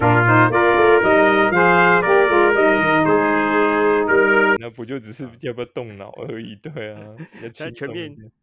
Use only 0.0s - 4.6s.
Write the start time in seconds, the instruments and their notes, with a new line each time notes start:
0.00 tuba A#2, saxophone D4, trumpet F4 A#4
0.27 saxophone D#4, trumpet C5
0.49 tuba A#3, saxophone F4, trumpet A#4 D5
0.75 tuba A3
1.01 tuba G3, saxophone D#4, trumpet D#5
1.50 tuba F3, saxophone G#4, trumpet C5 F5
2.01 tuba A#3, saxophone G4, trumpet A#4 D5
2.27 tuba G#3, saxophone F4
2.54 tuba G3, saxophone D#4, trumpet D#5
2.78 tuba D#3
3.05 tuba G#3, trumpet G#4 C5
4.07 tuba G3, trumpet A#4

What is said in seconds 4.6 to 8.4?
那不就只是要不要动脑而已？对啊，那 全面。